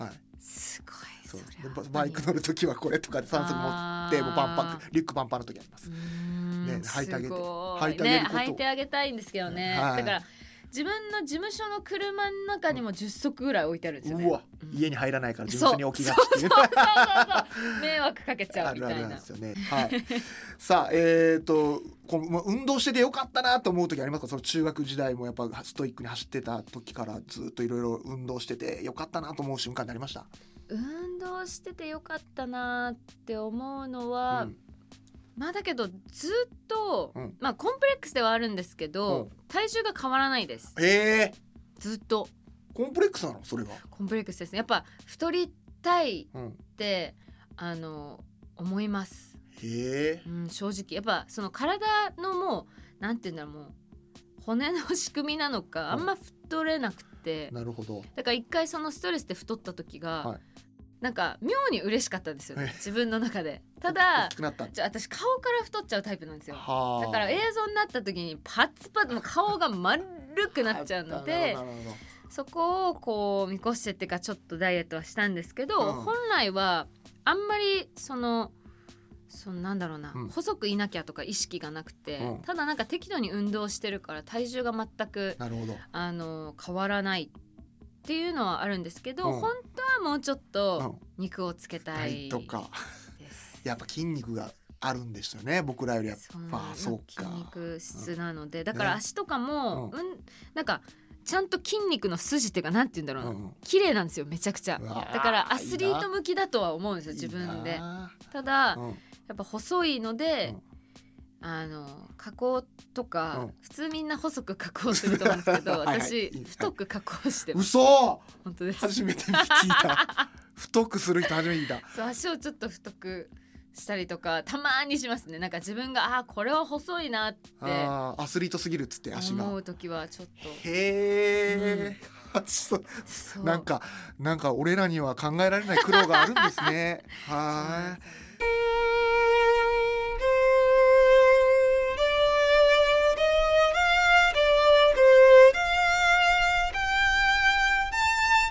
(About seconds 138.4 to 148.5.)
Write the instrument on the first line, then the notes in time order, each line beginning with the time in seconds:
violin
138.40 A#4
140.19 C5
141.97 D5
143.17 D#5
143.74 F5
144.34 D5
144.96 C5
145.53 F5
146.73 G5
147.91 A5